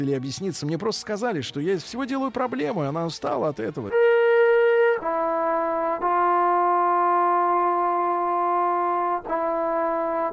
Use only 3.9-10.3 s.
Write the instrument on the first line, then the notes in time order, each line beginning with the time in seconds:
trombone
3.90 A#4
5.01 E4
6.01 F4
9.28 E4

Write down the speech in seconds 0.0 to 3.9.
или объясниться. Мне просто сказали, что я всего делаю проблемы. Она устала от этого.